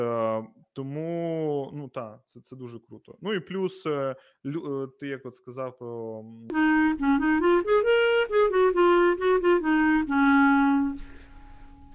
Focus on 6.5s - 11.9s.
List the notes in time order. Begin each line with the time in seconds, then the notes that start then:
6.50 D#4
6.98 C#4
7.18 D#4
7.40 F4
7.64 G#4
7.83 A#4
8.29 G#4
8.50 F#4
8.73 F4
9.17 F#4
9.40 F4
9.60 D#4
10.07 C#4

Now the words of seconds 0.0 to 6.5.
е, тому ну так, це це дуже круто. Ну і плюс е, е, ти як от сказав про